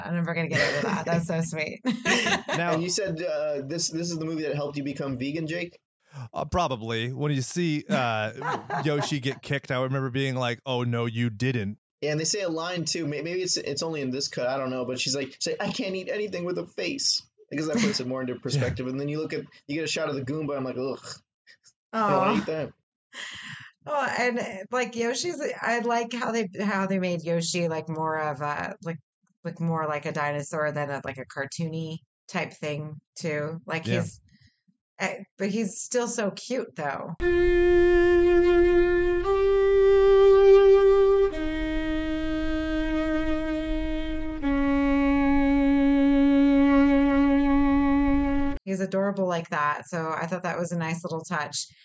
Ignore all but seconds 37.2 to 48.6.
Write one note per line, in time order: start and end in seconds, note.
37.20 39.24 F4
39.24 41.31 G4
41.31 44.41 D#4
44.41 48.55 C#4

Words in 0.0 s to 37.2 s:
I'm never gonna get over that. That's so sweet. Now, And you said uh, this this is the movie that helped you become vegan, Jake? uh, probably when you see uh, Yoshi get kicked, I remember being like, "Oh no, you didn't." Yeah, and they say a line too. Maybe it's it's only in this cut. I don't know, but she's like, "Say I can't eat anything with a face," because that puts it more into perspective. And then you look at you get a shot of the Goomba. I'm like, ugh, I don't oh, eat that. Oh, and uh, like Yoshi's. I like how they how they made Yoshi like more of a like like more like a dinosaur than a, like a cartoony type thing too. Like Yeah. he's. eh, But he's still so cute, though.